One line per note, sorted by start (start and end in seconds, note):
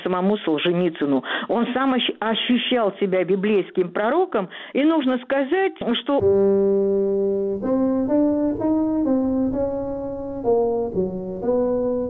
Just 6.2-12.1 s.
6.20 7.60 G3
7.62 8.07 C4
8.07 8.55 D4
8.59 9.04 D#4
9.04 9.52 C4
9.52 10.44 C#4
10.44 10.91 A#3
10.94 11.41 F#3
11.42 12.09 B3